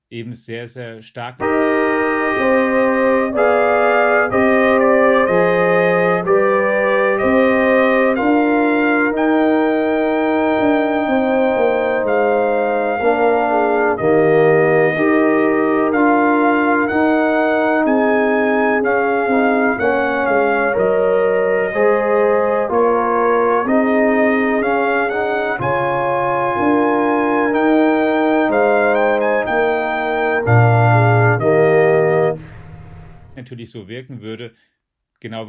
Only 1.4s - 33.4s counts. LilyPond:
<<
  \new Staff \with { instrumentName = "trumpet" } { \time 4/4 \tempo 4 = 62 dis''2 f''4 dis''8 d''8 | dis''4 d''4 dis''4 f''4 | g''2. f''4~ | f''4 dis''2 f''4 |
fis''4 gis''4 f''4 fis''8 f''8 | dis''2 cis''4 dis''4 | f''8 fis''8 gis''2 g''4 | f''8 g''16 gis''16 g''4 f''4 dis''4 | }
  \new Staff \with { instrumentName = "horn" } { \time 4/4 ais'4 c''4 d''4 c''4~ | c''4 b'4 c''4 ais'4~ | ais'2 c''2 | ais'8 gis'8 g'4 ais'2~ |
ais'4 gis'2 cis''4~ | cis''4 c''4 ais'4 gis'4~ | gis'4 cis''4 ais'2 | c''4 ais'4. gis'8 g'4 | }
  \new Staff \with { instrumentName = "trombone" } { \time 4/4 g'2 gis'4 g'4 | gis'4 g'2 f'4 | dis'1 | d'4 ais4 g'4 f'4 |
dis'2 cis'8 dis'8 cis'4 | ais'4 gis'4 f'4 dis'4 | cis'8 dis'8 f'2 dis'4~ | dis'2 d'4 ais4 | }
  \new Staff \with { instrumentName = "tuba" } { \time 4/4 dis'4 c'4 b4 c'4 | f4 g4 c'4 d'4 | dis'4. d'8 c'8 ais8 gis4 | ais4 dis4 dis'4 d'4 |
dis'4 c'4 cis'8 c'8 ais8 gis8 | fis4 gis4 ais4 c'4 | cis'4 cis4 d'4 dis'4 | gis4 ais4 ais,4 dis4 | }
>>